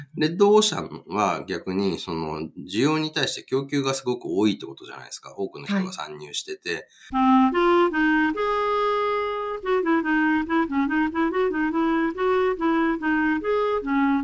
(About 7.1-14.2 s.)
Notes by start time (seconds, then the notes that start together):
7.12 C4
7.52 F4
7.91 D#4
8.33 G#4
9.62 F#4
9.83 E4
10.02 D#4
10.46 E4
10.67 C#4
10.87 D#4
11.11 E4
11.30 F#4
11.50 D#4
11.70 E4
12.14 F#4
12.56 E4
12.98 D#4
13.41 G#4
13.81 C#4